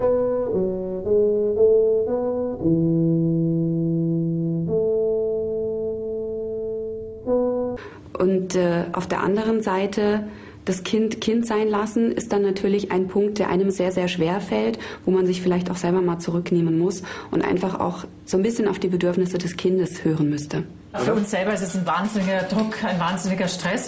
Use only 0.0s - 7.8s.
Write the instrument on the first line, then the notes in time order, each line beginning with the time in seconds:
tuba
0.00 B3
0.53 F#3
1.04 G#3
1.56 A3
2.06 B3
2.61 E3
4.67 A3
7.26 B3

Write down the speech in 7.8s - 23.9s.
Und äh, auf der anderen Seite das Kind Kind sein lassen ist dann natürlich ein Punkt, der einem sehr, sehr schwer fällt, wo man sich vielleicht auch selber mal zurücknehmen muss und einfach auch so ein bisschen auf die Bedürfnisse des Kindes hören müsste. Für uns selber ist es ein wahnsinniger Druck, ein wahnsinniger Stress.